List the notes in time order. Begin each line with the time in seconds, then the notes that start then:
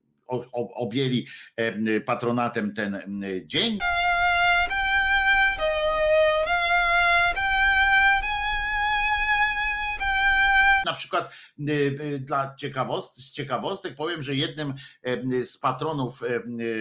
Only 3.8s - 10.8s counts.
3.80 F5
4.69 G5
5.58 D#5
6.46 F5
7.35 G5
8.22 G#5
9.99 G5